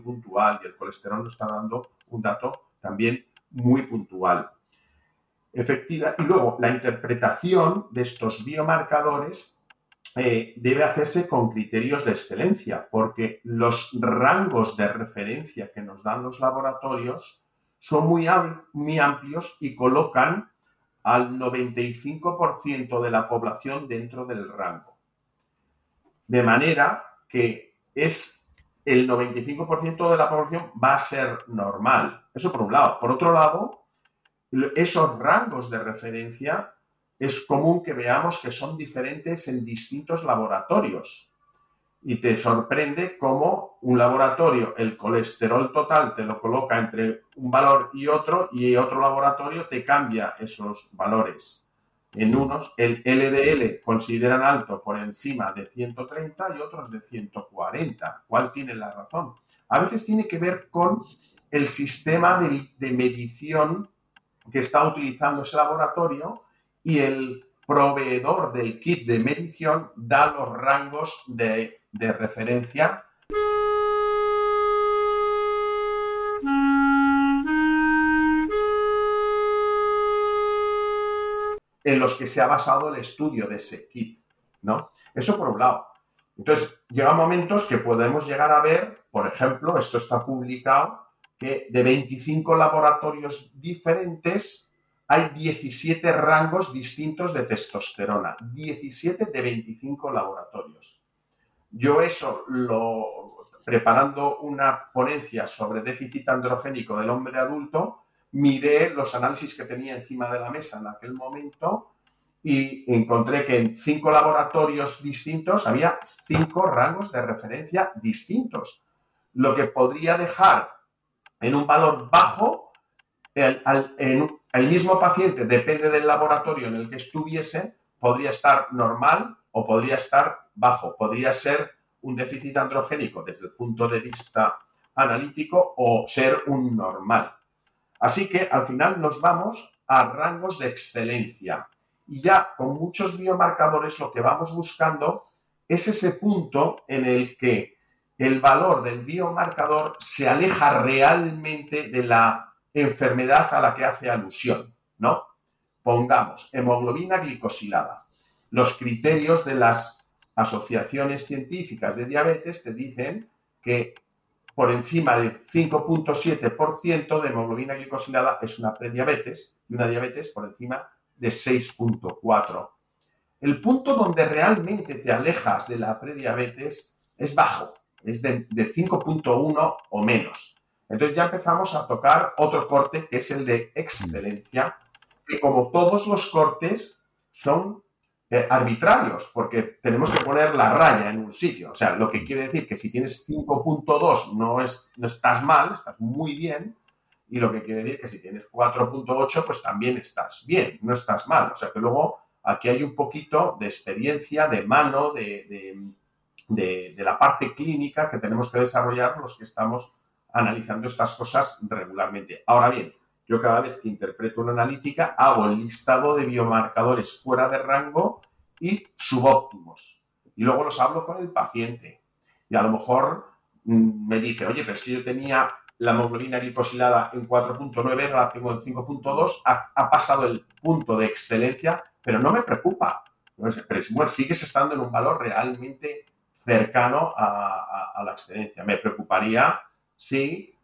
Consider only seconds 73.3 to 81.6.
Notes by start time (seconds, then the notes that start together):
73.30 G#4
76.41 C#4
77.43 D#4
78.47 G#4